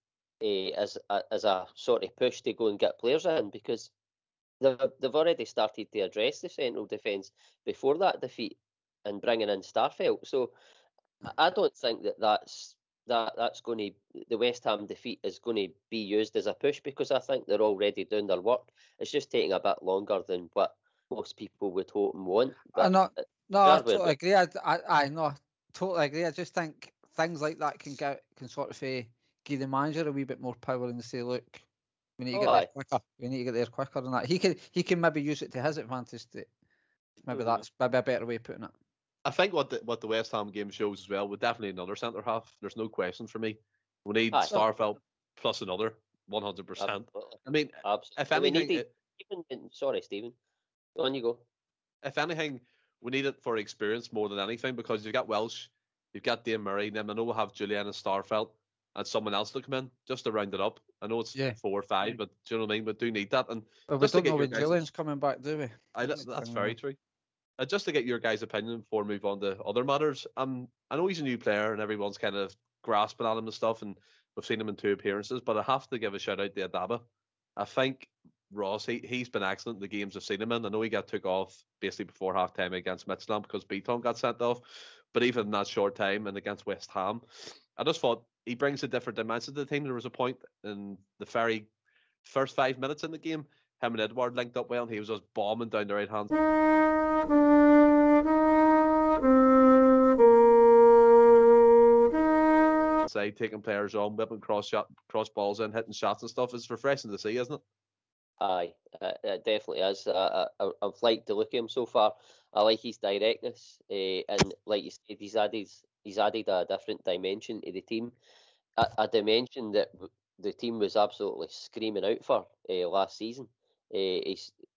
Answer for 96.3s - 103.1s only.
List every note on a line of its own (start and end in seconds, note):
96.30 97.27 D#4
97.28 98.24 D4
98.24 99.20 D#4
99.20 100.17 C4
100.17 102.11 A#3
102.11 103.07 D#4